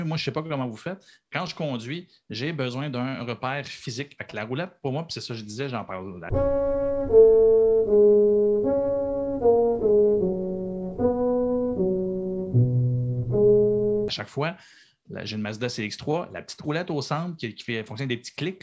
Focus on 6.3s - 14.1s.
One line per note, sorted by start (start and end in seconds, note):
6.32 7.09 C#4
7.09 7.85 A3
7.85 8.63 G#3
8.63 9.41 C#4
9.41 9.80 A#3
9.81 10.19 G#3
10.19 10.97 F#3
10.99 11.76 B3
11.76 12.52 F#3
12.52 13.30 B2
13.31 14.08 G#3